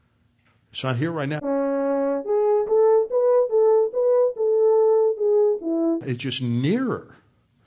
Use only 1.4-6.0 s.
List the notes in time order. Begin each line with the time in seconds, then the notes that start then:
1.41 C#4
2.24 G#4
2.67 A4
3.10 B4
3.49 A4
3.93 B4
4.36 A4
5.16 G#4
5.61 E4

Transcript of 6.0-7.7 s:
It's just nearer